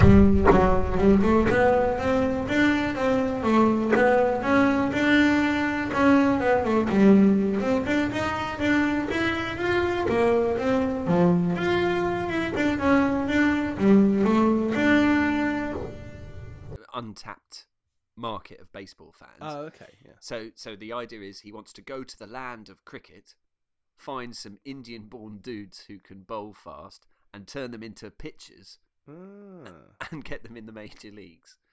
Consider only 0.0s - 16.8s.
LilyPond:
\new Staff \with { instrumentName = "double bass" } { \time 4/4 \tempo 4 = 122 g4 fis4 g8 a8 b4 | c'4 d'4 c'4 a4 | b4 cis'4 d'2 | cis'4 b8 a8 g4. c'8 |
d'8 dis'4 d'4 e'4 f'8~ | f'8 ais4 c'4 f4 f'8~ | f'4 e'8 d'8 cis'4 d'4 | g4 a4 d'2 | }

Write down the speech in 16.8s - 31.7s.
untapped market of baseball fans. Oh, okay. Yeah. So, so the idea is he wants to go to the land of cricket, find some Indian-born dudes who can bowl fast, and turn them into pitchers Ah, and get them in the major leagues.